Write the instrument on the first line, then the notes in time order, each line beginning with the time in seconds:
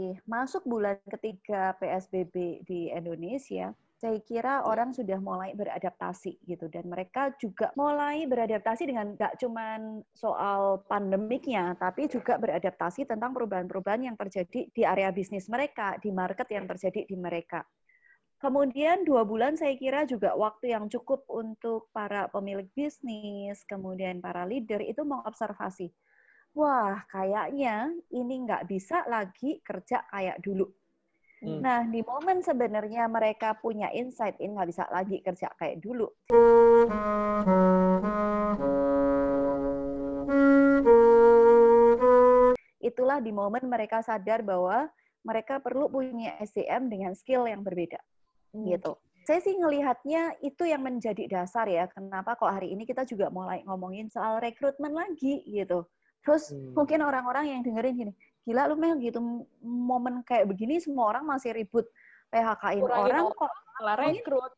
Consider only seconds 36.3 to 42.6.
bassoon
36.30 A#3
36.88 G#3
37.44 F#3
38.01 G#3
38.57 C#3
40.26 C#4
40.84 A#3
41.98 B3